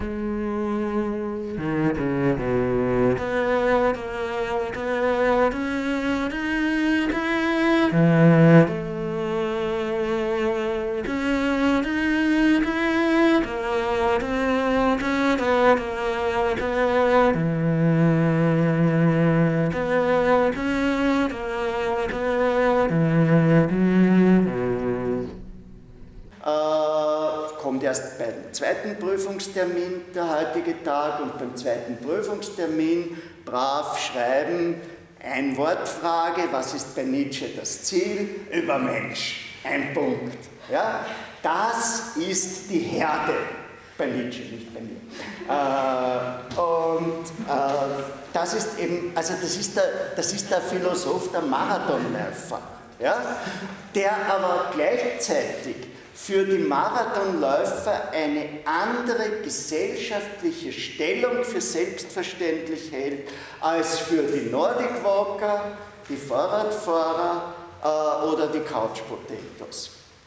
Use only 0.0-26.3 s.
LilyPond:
\new Staff \with { instrumentName = "cello" } { \time 4/4 \tempo 4 = 76 gis2 dis8 cis8 b,4 | b4 ais4 b4 cis'4 | dis'4 e'4 e4 a4~ | a2 cis'4 dis'4 |
e'4 ais4 c'4 cis'8 b8 | ais4 b4 e2~ | e4 b4 cis'4 ais4 | b4 e4 fis4 b,4 | }